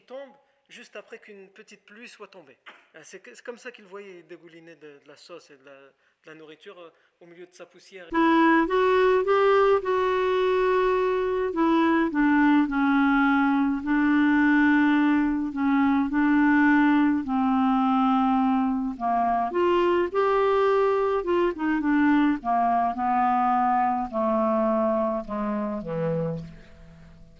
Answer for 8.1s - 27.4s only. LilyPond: \new Staff \with { instrumentName = "clarinet" } { \time 4/4 \tempo 4 = 105 e'4 fis'4 g'4 fis'4~ | fis'2 e'4 d'4 | cis'2 d'2~ | d'4 cis'4 d'2 |
c'2. ais4 | f'4 g'2 f'8 dis'8 | d'4 ais4 b2 | a2 gis4 e4 | }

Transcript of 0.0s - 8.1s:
tombent juste après qu'une petite pluie soit tombée. Euh, c'est comme ça qu'il voyait dégouliner de, la sauce et de la, nourriture euh, au milieu de sa poussière